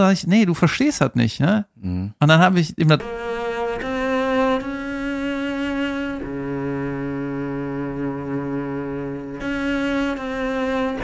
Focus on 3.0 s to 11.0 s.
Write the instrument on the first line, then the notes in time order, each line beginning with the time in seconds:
cello
3.00 A#3
3.81 C4
4.60 C#4
6.23 C#3
9.40 C#4
10.16 C4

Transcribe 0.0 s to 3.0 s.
da dachte ich, nee, du verstehst das nicht, ne? Mhm. Und dann habe ich ihm das